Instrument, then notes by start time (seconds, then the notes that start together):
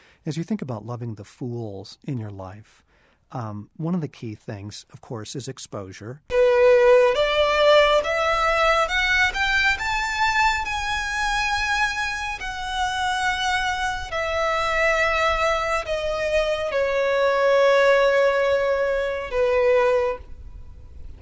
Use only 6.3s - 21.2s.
violin
6.30 B4
7.14 D5
8.04 E5
8.88 F#5
9.34 G5
9.78 A5
10.65 G#5
12.39 F#5
14.11 E5
15.85 D#5
16.71 C#5
19.30 B4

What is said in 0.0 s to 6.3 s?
as you think about loving the fools in your life, um, one of the key things, of course, is exposure.